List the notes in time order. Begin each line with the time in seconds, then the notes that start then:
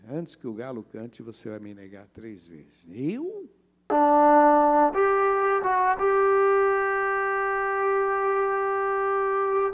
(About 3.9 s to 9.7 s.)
3.90 D4
4.94 G4
5.63 F#4
5.99 G4